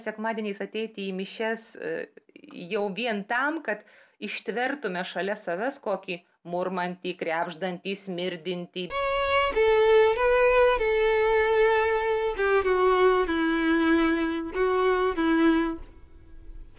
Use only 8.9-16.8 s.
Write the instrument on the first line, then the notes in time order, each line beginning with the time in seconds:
violin
8.90 C#5
9.54 A4
10.16 B4
10.78 A4
12.37 G4
12.64 F#4
13.27 E4
14.54 F#4
15.16 E4